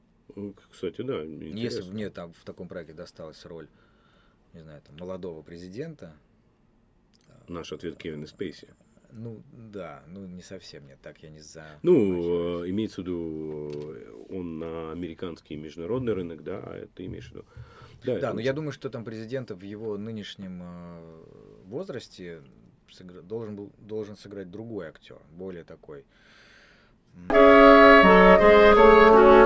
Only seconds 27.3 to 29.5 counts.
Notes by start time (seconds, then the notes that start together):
27.30 C#4 G#4 C#5 E5
28.02 F#3 A4 D#5
28.38 G#3 G#4 C5
28.75 A3 C#5
29.11 C#4 F#4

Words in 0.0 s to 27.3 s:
Кстати, да, Если интересно. бы мне там в таком проекте досталась роль, не знаю, там, молодого президента, Наш ответ Кевина Спейси. Ну, да, ну, не совсем нет, так я не за... Ну, э, имеется в виду, э, он на американский международный рынок, да, это имеешь в виду. Да, Да, но я думаю, что там президента в его нынешнем э, возрасте сыгра- должен был должен сыграть другой актер, более такой